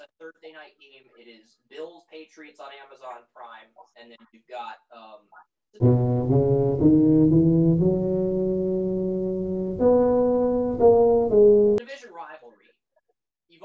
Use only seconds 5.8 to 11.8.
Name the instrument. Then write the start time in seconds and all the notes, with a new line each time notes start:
tuba
5.80 B2
6.29 C#3
6.80 D#3
7.30 E3
7.79 F#3
9.79 B3
10.80 A#3
11.30 G#3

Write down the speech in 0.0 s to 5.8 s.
a Thursday night game. It is Bills Patriots on Amazon Prime, and then you've got um, the